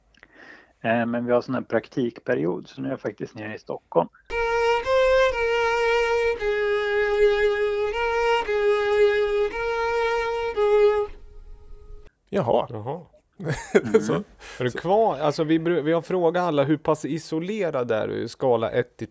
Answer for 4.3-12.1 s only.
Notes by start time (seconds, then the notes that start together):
4.30 A#4
4.84 C5
5.32 A#4
6.39 G#4
7.92 A#4
8.46 G#4
9.51 A#4
10.54 G#4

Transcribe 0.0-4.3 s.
Eh, men vi har sån här praktikperiod så nu är jag faktiskt nere i Stockholm.